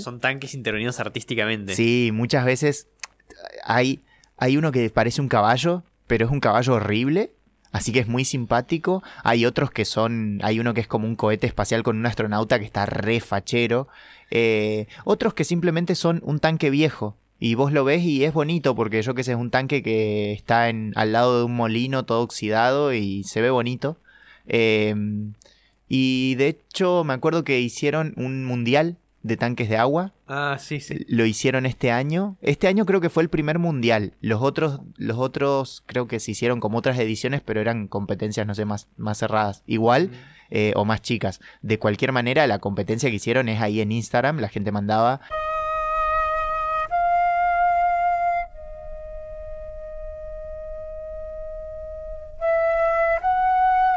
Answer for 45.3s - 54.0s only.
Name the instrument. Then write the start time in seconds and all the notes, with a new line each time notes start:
flute
45.30 D#5
46.90 F5
48.45 D#5
52.40 E5
53.21 F#5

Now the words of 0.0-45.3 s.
Son tanques intervenidos artísticamente. Sí, muchas veces hay, hay uno que parece un caballo, pero es un caballo horrible. Así que es muy simpático. Hay otros que son. Hay uno que es como un cohete espacial con un astronauta que está re fachero. Eh, otros que simplemente son un tanque viejo. Y vos lo ves y es bonito porque yo que sé, es un tanque que está en, al lado de un molino todo oxidado y se ve bonito. Eh, y de hecho me acuerdo que hicieron un mundial de tanques de agua. Ah, sí, sí. Lo hicieron este año. Este año creo que fue el primer mundial. Los otros, los otros creo que se hicieron como otras ediciones, pero eran competencias, no sé, más, más cerradas. Igual eh, o más chicas. De cualquier manera, la competencia que hicieron es ahí en Instagram. La gente mandaba.